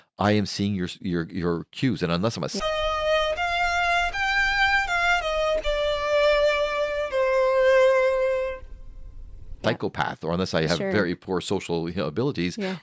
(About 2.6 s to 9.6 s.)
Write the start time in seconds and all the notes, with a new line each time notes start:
2.60 D#5
3.36 F5
4.12 G5
4.87 F5
5.21 D#5
5.63 D5
7.10 C5